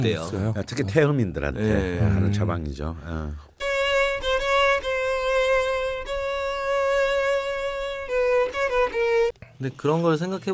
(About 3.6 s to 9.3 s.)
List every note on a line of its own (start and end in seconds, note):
3.60 4.20 C#5
4.22 4.39 C5
4.39 4.80 C#5
4.82 6.05 C5
6.06 8.08 C#5
8.08 8.49 B4
8.53 8.69 C#5
8.69 8.89 B4
8.92 9.31 A#4